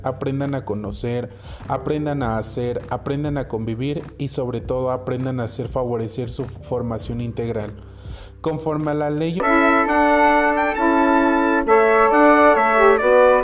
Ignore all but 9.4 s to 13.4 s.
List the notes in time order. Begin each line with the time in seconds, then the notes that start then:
9.40 C#4 E4 A4 E5
9.85 D4 F#5
10.56 G5
10.75 C#4 E4 A5
11.65 A3 A4 C#5 E5
12.10 D4 D5 F#5
12.54 A3 C#5 E5
12.75 G4
12.97 B3 F#4 B4 D5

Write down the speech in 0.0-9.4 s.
aprendan a conocer, aprendan a hacer, aprendan a convivir y sobre todo aprendan a hacer favorecer su formación integral. Conforme a la Ley